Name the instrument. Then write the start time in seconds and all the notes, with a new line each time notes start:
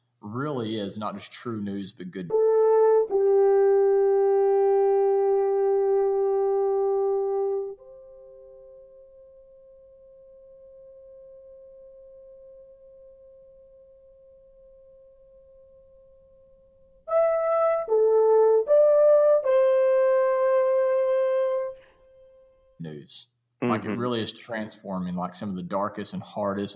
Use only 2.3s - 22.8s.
horn
2.30 A4
3.10 G4
7.78 C5
17.07 E5
17.88 A4
18.67 D5
19.44 C5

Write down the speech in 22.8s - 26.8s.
news Mm-hmm. Like it mm-hmm. really is transforming like some of the darkest and hardest